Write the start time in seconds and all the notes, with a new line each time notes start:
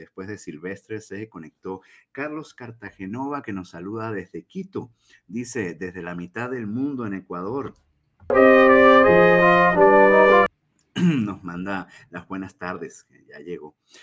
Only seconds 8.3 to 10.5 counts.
8.30 C4 G4 C5 D#5
8.68 D5
9.03 F3 G#4 D#5
9.41 F4
9.74 G3 D4 B4 D5
10.10 D#4
10.30 F4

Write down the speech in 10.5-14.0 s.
nos manda las buenas tardes, ya llegó.